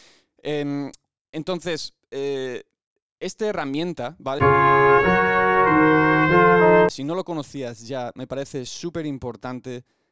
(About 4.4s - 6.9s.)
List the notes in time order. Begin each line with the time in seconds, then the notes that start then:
4.40 C#3 F4 G#4 C#5
5.02 F#3 F#4 A#4
5.65 D#3 C5
6.28 F3 F4 A4
6.59 D#4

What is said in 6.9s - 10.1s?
Si no lo conocías ya, me parece súper importante